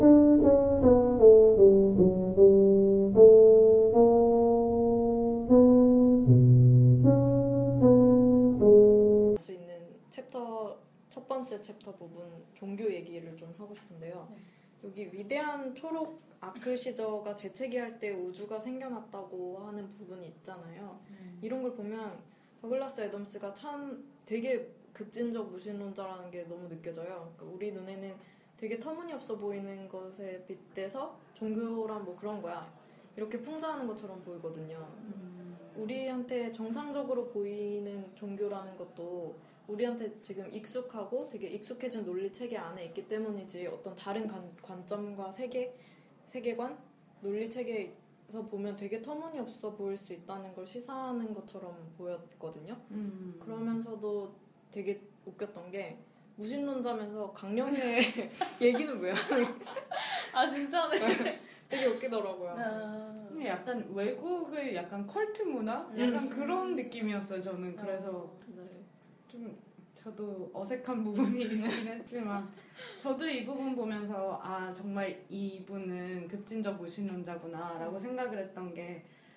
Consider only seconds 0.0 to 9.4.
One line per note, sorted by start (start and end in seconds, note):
0.00 0.39 D4
0.43 0.81 C#4
0.82 1.19 B3
1.19 1.57 A3
1.57 1.96 G3
1.98 2.36 F#3
2.36 3.13 G3
3.15 3.93 A3
3.93 5.49 A#3
5.49 6.26 B3
6.26 7.03 B2
7.03 7.80 C#4
7.80 8.58 B3
8.60 9.36 G#3